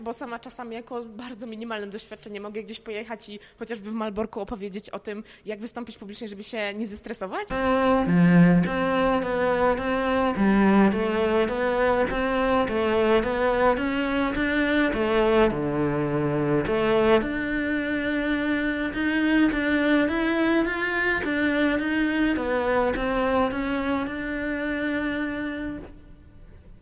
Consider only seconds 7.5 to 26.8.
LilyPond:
\new Staff \with { instrumentName = "cello" } { \time 4/4 \tempo 4 = 105 c'4 f4 c'4 b4 | c'4 g4 a4 b4 | c'4 a4 b4 cis'4 | d'4 a4 d2 |
a4 d'2. | dis'4 d'4 e'4 f'4 | d'4 dis'4 b4 c'4 | cis'4 d'2. | }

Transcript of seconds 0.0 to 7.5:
bo sama czasami jako bardzo minimalnym doświadczeniem mogę gdzieś pojechać i chociażby w Malborku opowiedzieć o tym, jak wystąpić publicznie, żeby się nie zestresować.